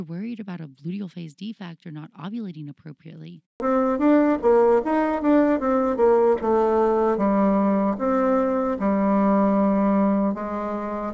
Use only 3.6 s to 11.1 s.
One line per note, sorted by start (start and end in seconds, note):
3.60 3.98 C4
3.98 4.38 D4
4.41 4.81 A#3
4.84 5.21 D#4
5.21 5.60 D4
5.60 5.96 C4
5.96 6.36 A#3
6.41 7.17 A3
7.17 7.96 G3
7.98 8.77 C4
8.79 10.34 G3
10.34 11.13 G#3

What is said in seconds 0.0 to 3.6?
worried about a luteal phase defect or not ovulating appropriately,